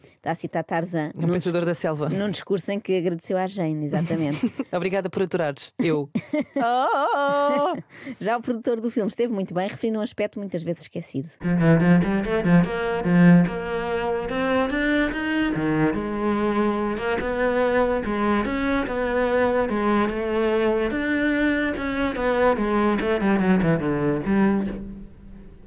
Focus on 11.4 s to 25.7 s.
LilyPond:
\new Staff \with { instrumentName = "cello" } { \time 4/4 \tempo 4 = 145 f8 e8 f8 g8 a8 f8 ais4 | f4 ais2 c'4 | d'4 dis'4 dis4 gis4~ | gis4. ais8 b2 |
gis4 cis'4 b2 | gis4 a2 d'4~ | d'4 cis'4 b4 gis4 | a8 g8 fis8 e8 d4 g4 | }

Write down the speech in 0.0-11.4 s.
Está a citar Tarzan. Um pensador da selva. Num discurso em que agradeceu à Jane, exatamente. Obrigada por aturares. Eu. Ah! Já o produtor do filme esteve muito bem, referindo um aspecto muitas vezes esquecido.